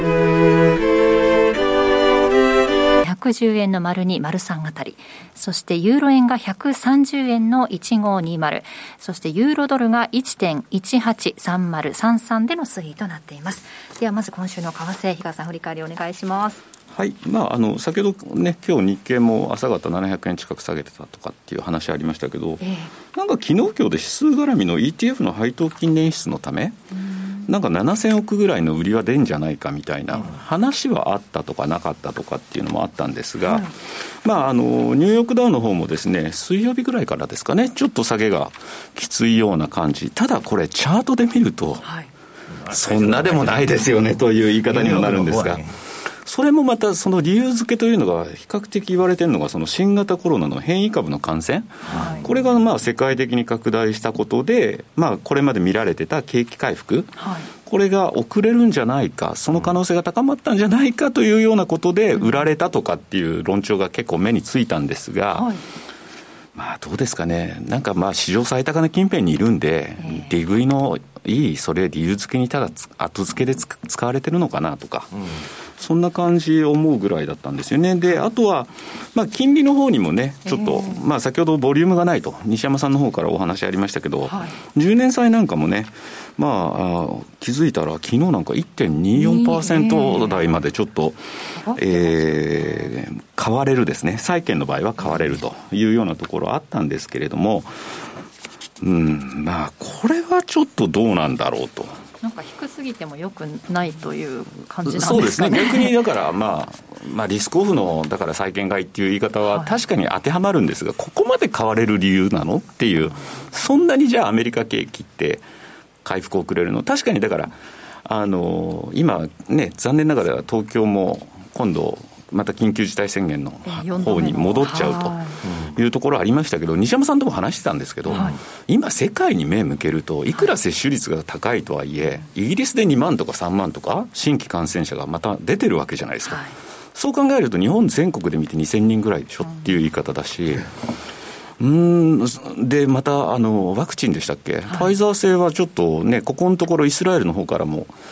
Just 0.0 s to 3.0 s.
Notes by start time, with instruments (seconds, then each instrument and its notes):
0.00 cello E3, viola E4, violin G#4 B4
0.78 cello A3, violin A4 C5
1.53 cello B3, viola D4, violin G4 D5
2.30 cello C4, viola C4, violin E5
2.67 cello B3, viola D4, violin D5